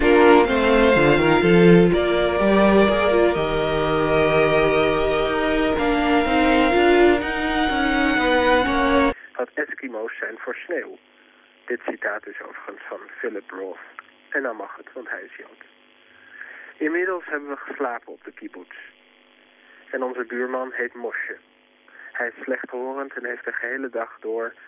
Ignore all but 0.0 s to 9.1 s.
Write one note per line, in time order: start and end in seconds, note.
0.00 0.48 A#3
0.00 0.45 D4
0.00 0.46 F4
0.00 0.45 A#4
0.45 0.96 A3
0.45 0.93 C4
0.45 1.19 C5
0.45 1.89 F5
0.96 1.17 D3
0.96 2.38 F4
1.17 1.41 D#3
1.17 1.42 A#4
1.42 1.90 F3
1.42 1.90 A4
1.92 2.40 A#3
1.92 8.16 A#4
1.92 3.34 D5
2.38 2.88 G3
2.38 2.86 G4
2.89 3.35 A#3
2.89 3.11 G#4
3.11 3.35 F4
3.34 5.25 D#3
3.34 5.75 G4
3.34 5.74 D#5
5.25 5.73 D#4
5.78 6.25 A#3
5.78 6.25 D4
5.78 7.20 F5
6.25 6.73 C4
6.25 6.70 D#4
6.70 7.21 D4
6.70 7.18 F4
7.19 8.62 D#4
7.19 7.69 D#4
7.19 9.12 F#5
7.69 8.17 C#4
8.16 8.65 B3
8.16 8.64 B4
8.62 9.12 A#3
8.62 9.10 C#4
8.62 9.12 C#5